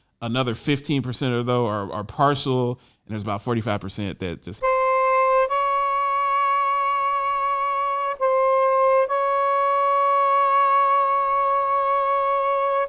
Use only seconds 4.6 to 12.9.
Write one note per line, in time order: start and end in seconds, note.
4.61 5.48 C5
5.48 8.16 C#5
8.19 9.07 C5
9.07 12.87 C#5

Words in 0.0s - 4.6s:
Another fifteen percent or though are, are partial, and there's about forty-five percent that just